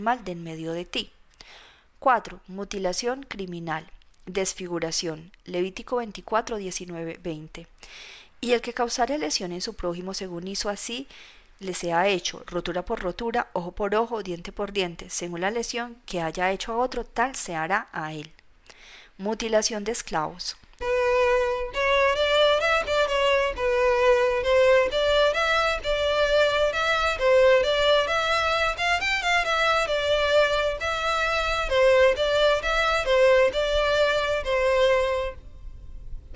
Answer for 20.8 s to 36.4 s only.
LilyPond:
\new Staff \with { instrumentName = "violin" } { \time 4/4 \tempo 4 = 132 b'2 cis''4 d''4 | e''8 d''8 cis''4 b'2 | c''4 d''4 e''4 d''4~ | d''4 e''4 c''4 d''4 |
e''4. f''8 g''8 f''8 e''4 | d''2 e''2 | c''4 d''4 e''4 c''4 | d''2 c''2 | }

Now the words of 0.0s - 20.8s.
mal de en medio de ti. 4. Mutilación criminal. Desfiguración. Levítico 24, 19, 20. Y el que causare lesión en su prójimo según hizo así, le sea hecho, rotura por rotura, ojo por ojo, diente por diente, según la lesión que haya hecho a otro, tal se hará a él. Mutilación de esclavos.